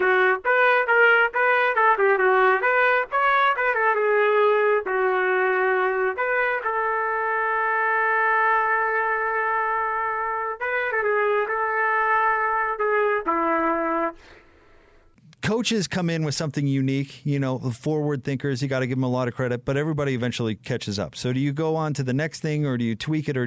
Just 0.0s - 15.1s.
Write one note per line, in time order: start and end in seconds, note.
0.00 0.41 F#4
0.45 0.87 B4
0.87 1.31 A#4
1.34 1.75 B4
1.75 1.97 A4
1.98 2.18 G4
2.18 2.61 F#4
2.61 3.05 B4
3.11 3.55 C#5
3.56 3.74 B4
3.74 3.95 A4
3.95 4.83 G#4
4.86 6.16 F#4
6.16 6.61 B4
6.64 10.60 A4
10.60 10.92 B4
10.92 11.03 A4
11.03 11.47 G#4
11.47 12.79 A4
12.79 13.23 G#4
13.26 14.14 E4